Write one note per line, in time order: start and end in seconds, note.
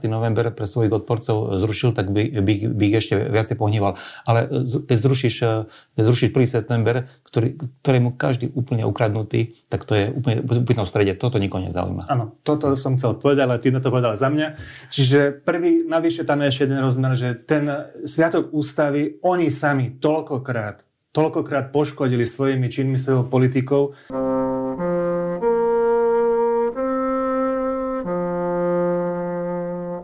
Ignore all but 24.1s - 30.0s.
24.10 24.76 C3
24.77 25.40 F3
25.40 26.72 A#3
26.74 28.04 C4
28.04 30.02 F3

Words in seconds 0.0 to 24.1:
november pre svojich odporcov zrušil, tak by, by, by ich ešte viacej pohníval. Ale keď zrušíš, e, keď zrušíš 1. september, ktorý, ktorému každý úplne ukradnutý, tak to je úplne, úplne v strede. Toto nikoho nezaujíma. Áno, toto som chcel povedať, ale na to povedal za mňa. Čiže prvý, navyše tam je ešte jeden rozmer, že ten Sviatok ústavy, oni sami toľkokrát, toľkokrát poškodili svojimi činmi, svojou politikou,